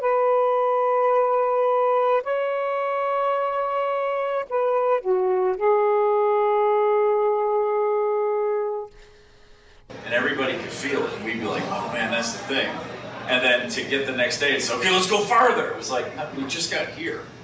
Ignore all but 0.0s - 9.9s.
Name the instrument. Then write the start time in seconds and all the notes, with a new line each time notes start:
saxophone
0.00 B4
2.23 C#5
4.49 B4
5.01 F#4
5.57 G#4